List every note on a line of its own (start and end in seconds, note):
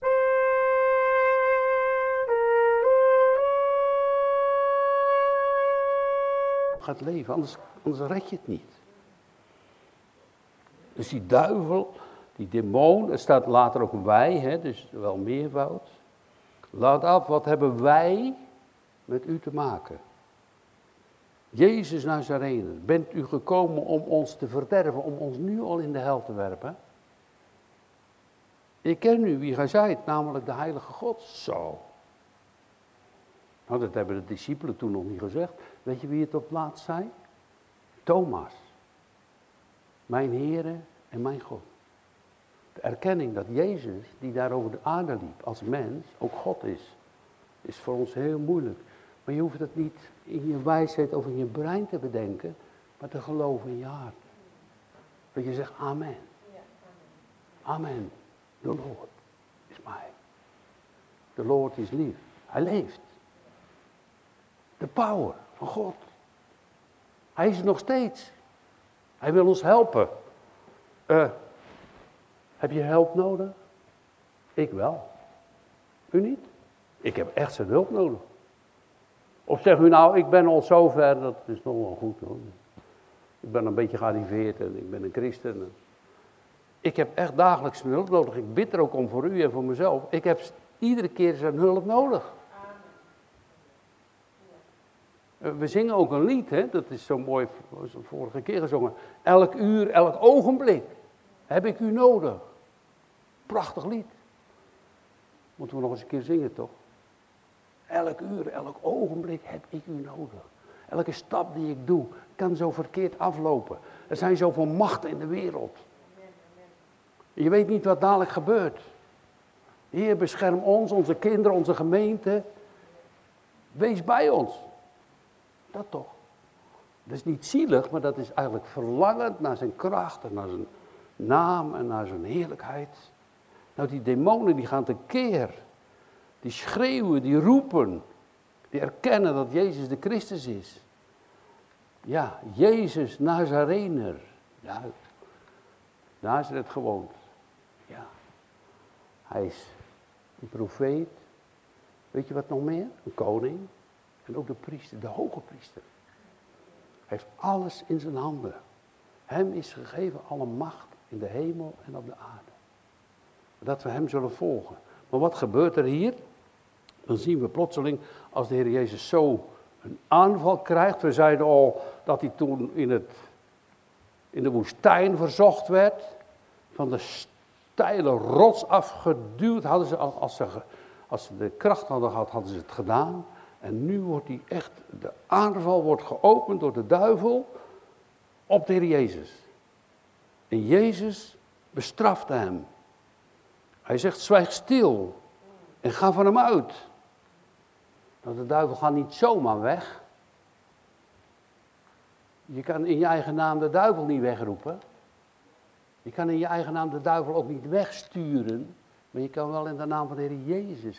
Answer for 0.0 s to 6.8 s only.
0.02 2.27 C5
2.27 2.83 A#4
2.83 3.36 C5
3.36 6.76 C#5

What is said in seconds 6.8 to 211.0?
gaat leven, anders, anders red je het niet. Dus die duivel, die demon, er staat later ook wij, hè, dus wel meervoud. Laat af, wat hebben wij met u te maken? Jezus Nazarene, bent u gekomen om ons te verderven, om ons nu al in de hel te werpen? Ik ken u, wie gij zijt, namelijk de Heilige God. Zo. Nou, dat hebben de discipelen toen nog niet gezegd. Weet je wie het op laatst zei? Thomas. Mijn Heere en mijn God. De erkenning dat Jezus, die daar over de aarde liep als mens, ook God is, is voor ons heel moeilijk. Maar je hoeft het niet in je wijsheid of in je brein te bedenken, maar te geloven in je hart. Dat je zegt amen. Amen. De Lord is mij. De Lord is lief. Hij leeft. De power van God. Hij is er nog steeds. Hij wil ons helpen. Uh, heb je hulp nodig? Ik wel. U niet? Ik heb echt zijn hulp nodig. Of zeg u nou, ik ben al zover, dat is nog wel goed hoor. Ik ben een beetje gearriveerd en ik ben een christen. Ik heb echt dagelijks hulp nodig. Ik bid er ook om voor u en voor mezelf. Ik heb iedere keer zijn hulp nodig. Eh, we zingen ook een lied, hè? dat is zo mooi, vorige keer gezongen. Elk uur, elk ogenblik heb ik u nodig. Prachtig lied. Moeten we nog eens een keer zingen, toch? Elk uur, elk ogenblik heb ik u nodig. Elke stap die ik doe kan zo verkeerd aflopen. Er zijn zoveel machten in de wereld. Je weet niet wat dadelijk gebeurt. Heer, bescherm ons, onze kinderen, onze gemeente. Wees bij ons. Dat toch. Dat is niet zielig, maar dat is eigenlijk verlangend naar zijn kracht en naar zijn naam en naar zijn heerlijkheid. Nou, die demonen die gaan tekeer. Die schreeuwen, die roepen. Die erkennen dat Jezus de Christus is. Ja, Jezus Nazarener. Ja, Nazareth gewoond. Ja. Hij is een profeet. Weet je wat nog meer? Een koning. En ook de priester, de hoge priester. Hij heeft alles in zijn handen. Hem is gegeven alle macht in de hemel en op de aarde. Dat we hem zullen volgen. Maar wat gebeurt er hier? Dan zien we plotseling, als de Heer Jezus zo een aanval krijgt. We zeiden al dat hij toen in, het, in de woestijn verzocht werd. Van de steile rots afgeduwd. Hadden ze, als, ze, als ze de kracht hadden gehad, hadden ze het gedaan. En nu wordt hij echt, de aanval wordt geopend door de duivel op de Heer Jezus. En Jezus bestrafte hem. Hij zegt, zwijg stil en ga van hem uit. Nou, de duivel gaat niet zomaar weg. Je kan in je eigen naam de duivel niet wegroepen. Je kan in je eigen naam de duivel ook niet wegsturen. Maar je kan wel in de naam van de Heer Jezus